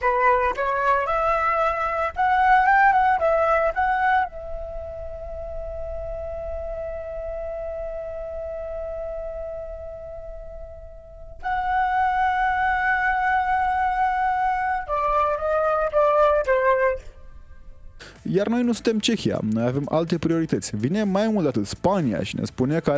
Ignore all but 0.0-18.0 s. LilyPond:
\new Staff \with { instrumentName = "flute" } { \time 4/4 \tempo 4 = 113 b'4 cis''4 e''2 | fis''4 g''8 fis''8 e''4 fis''4 | e''1~ | e''1~ |
e''1~ | e''4. fis''2~ fis''8~ | fis''1 | d''4 dis''4 d''4 c''4 | }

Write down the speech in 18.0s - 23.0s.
iar noi nu suntem Cehia, noi avem alte priorități. Vine mai mult de atât Spania și ne spune că